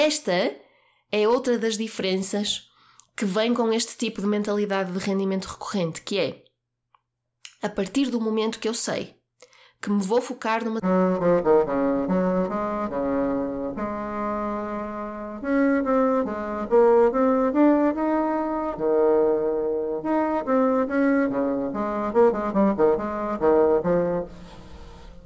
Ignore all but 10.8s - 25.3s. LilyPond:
\new Staff \with { instrumentName = "bassoon" } { \time 4/4 \tempo 4 = 143 fis4 f8 dis8 cis4 fis4 | gis4 cis2 gis4~ | gis2. cis'4 | c'4 gis4 ais4 c'4 |
d'4 dis'2 dis4~ | dis2 dis'4 c'4 | cis'4 cis4 gis4 ais8 gis8 | g8 dis8 gis4 dis4 f4 | }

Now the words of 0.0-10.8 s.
esta é outra das diferenças que vem com este tipo de mentalidade de rendimento recorrente, que é a partir do momento que eu sei que me vou focar numa